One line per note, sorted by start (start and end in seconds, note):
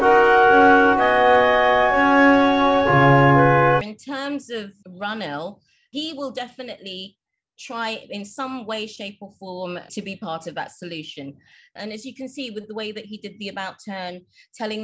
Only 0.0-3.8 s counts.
0.00 0.48 D#4
0.00 2.85 F#4
0.00 0.95 A#4
0.00 0.95 F#5
0.48 0.96 C#4
0.96 1.91 B3
0.96 1.90 D#5
0.96 3.81 G#5
1.90 2.87 C#4
1.90 3.33 C#5
2.85 3.81 C#3
2.85 3.81 F4
3.34 3.81 B4